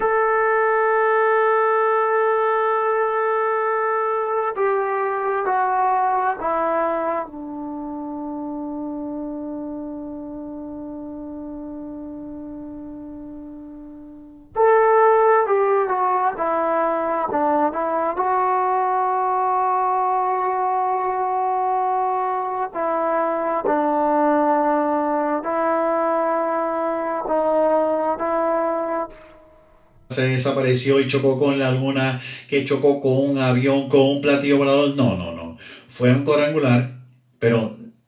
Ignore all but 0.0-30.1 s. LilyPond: \new Staff \with { instrumentName = "trombone" } { \time 4/4 \tempo 4 = 66 a'1~ | a'4 g'4 fis'4 e'4 | d'1~ | d'1 |
a'4 g'8 fis'8 e'4 d'8 e'8 | fis'1~ | fis'4 e'4 d'2 | e'2 dis'4 e'4 | }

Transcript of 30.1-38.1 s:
se desapareció y chocó con la luna, que chocó con un avión, con un platillo volador. No, no, no. Fue un cuadrangular, pero